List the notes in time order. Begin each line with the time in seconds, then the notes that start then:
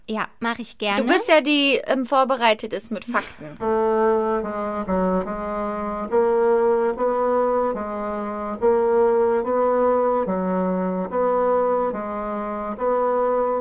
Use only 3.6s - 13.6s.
3.60 A3
4.43 G#3
4.87 F#3
5.24 G#3
6.10 A#3
6.96 B3
7.74 G#3
8.60 A#3
9.43 B3
10.26 F#3
11.10 B3
11.92 G#3
12.77 B3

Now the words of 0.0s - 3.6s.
Ja, mache ich gerne. Du bist ja die ähm, vorbereitet ist mit Fakten.